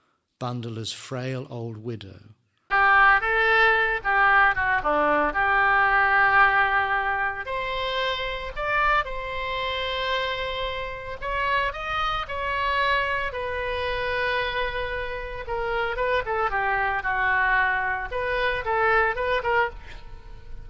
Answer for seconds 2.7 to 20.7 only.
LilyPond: \new Staff \with { instrumentName = "oboe" } { \time 4/4 \tempo 4 = 113 g'4 a'4. g'4 fis'8 | d'4 g'2.~ | g'4 c''2 d''4 | c''1 |
cis''4 dis''4 cis''2 | b'1 | ais'4 b'8 a'8 g'4 fis'4~ | fis'4 b'4 a'4 b'8 ais'8 | }